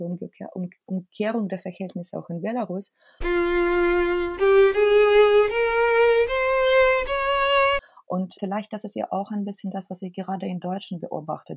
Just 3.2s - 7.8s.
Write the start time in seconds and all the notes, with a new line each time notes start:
3.22 F4
4.38 G4
4.74 G#4
5.49 A#4
6.27 C5
7.06 C#5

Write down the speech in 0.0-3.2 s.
Umkehr, um, Umkehrung der Verhältnisse auch in Belarus.